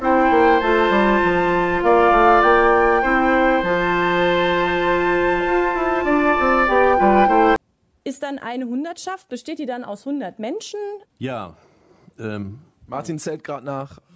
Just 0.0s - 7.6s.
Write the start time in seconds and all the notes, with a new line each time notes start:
0.00 C4 E4 C5 G5
0.30 A#3
0.60 A3 F4 A5
0.89 G3
1.23 F3
1.82 A#3 D5 F5
2.11 A3
2.41 A#3 G5
3.02 C4 E4 C5
3.62 F3 F4 A5
5.45 F4
5.74 E4
6.04 D4 D5
6.39 C4
6.67 B3 G4 G5
6.97 G3 F4 B4
7.26 A3 E4 C5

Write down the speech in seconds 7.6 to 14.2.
Ist dann eine Hundertschaft, besteht die dann aus 100 Menschen? Ja, ähm, Martin zählt gerade nach.